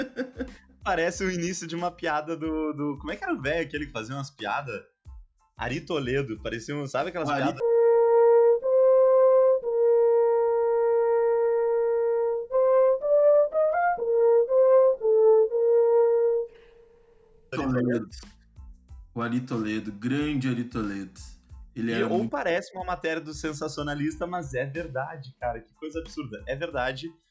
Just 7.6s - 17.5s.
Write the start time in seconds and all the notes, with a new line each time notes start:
7.60 A#4
8.62 C5
9.62 A#4
12.50 C5
13.01 D5
13.52 D#5
13.73 F5
13.98 A#4
14.48 C5
15.00 A4
15.50 A#4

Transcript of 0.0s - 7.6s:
Parece o início de uma piada do. do como é que era o velho aquele que fazia umas piadas? Ari Toledo. Parecia um. Sabe aquelas o piadas?